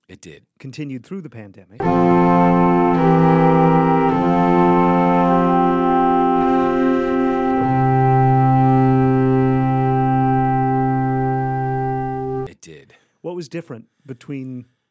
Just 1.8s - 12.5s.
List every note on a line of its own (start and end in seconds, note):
1.80 2.95 F3
1.80 12.47 C4
1.80 2.95 F4
1.80 2.97 A4
2.95 4.11 E3
2.95 4.13 G4
2.95 4.10 A#4
4.10 6.43 F3
4.10 7.58 F4
4.10 5.25 A4
5.27 12.47 G4
6.43 7.59 C4
7.58 12.47 C3
7.58 12.47 E4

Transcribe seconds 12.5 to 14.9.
It did. What was different between